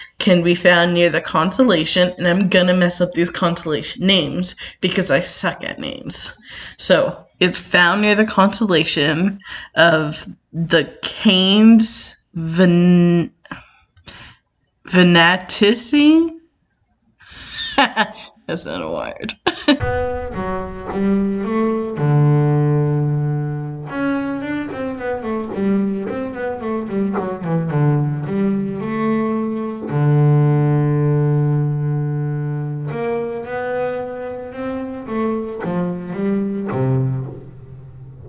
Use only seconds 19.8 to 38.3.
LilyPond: \new Staff \with { instrumentName = "double bass" } { \time 4/4 \tempo 4 = 110 b4 fis4 g4 a4 | d2.~ d8 cis'8~ | cis'8 d'8 c'8 b8 a8 g4 c'8 | b8 a8 g8 fis8 e8 d4 g8~ |
g8 a2 d4.~ | d1 | ais4 b2 c'4 | a4 f4 g4 c4 | }